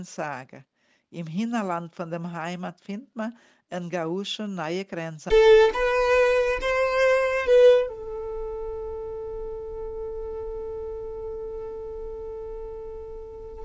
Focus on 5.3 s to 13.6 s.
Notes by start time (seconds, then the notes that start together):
5.30 A4
5.73 B4
6.61 C5
7.46 B4
7.88 A4